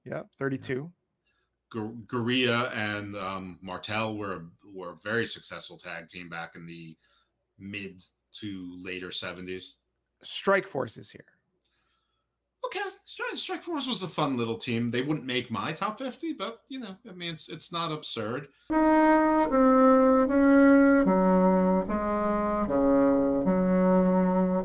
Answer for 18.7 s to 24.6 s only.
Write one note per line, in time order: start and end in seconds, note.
18.70 19.49 D#4
19.49 20.27 C4
20.27 21.05 C#4
21.05 21.84 F#3
21.88 22.67 G#3
22.67 23.44 C#3
23.44 24.63 F#3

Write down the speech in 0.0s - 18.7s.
Yep, thirty-two. Gur- Gurria and um, Martel were were a very successful tag team back in the mid to later seventies. Strike Force is here. Okay, Strike, Strike Force was a fun little team. They wouldn't make my top fifty, but you know, I mean, it's it's not absurd.